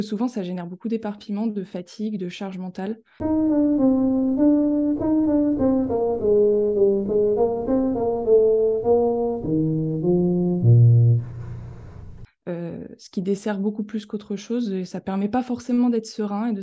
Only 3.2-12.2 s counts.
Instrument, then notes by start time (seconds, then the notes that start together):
tuba
3.20 D#4
3.49 D4
3.77 C4
4.37 D4
4.99 D#4
5.27 D4
5.58 C4
5.89 A#3
6.20 G#3
6.75 G3
7.07 G#3
7.36 A#3
7.67 C4
7.95 A#3
8.25 A3
8.83 A#3
9.43 D#3
10.02 F3
10.61 A#2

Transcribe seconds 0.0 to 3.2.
souvent, ça génère beaucoup d'éparpillement, de fatigue, de charge mentale,